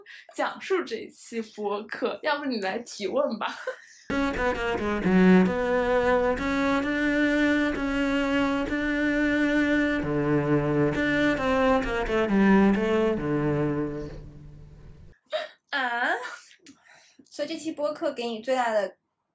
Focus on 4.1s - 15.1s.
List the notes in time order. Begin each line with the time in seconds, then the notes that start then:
4.10 C#4
4.36 B3
4.55 A#3
4.78 G#3
5.04 F#3
5.46 B3
6.38 C#4
6.83 D4
7.75 C#4
8.69 D4
10.03 D3
10.95 D4
11.37 C4
11.84 A#3
12.06 A3
12.28 G3
12.74 A3
13.17 D3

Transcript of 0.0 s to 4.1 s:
讲述这一期播客，要不你来提问吧？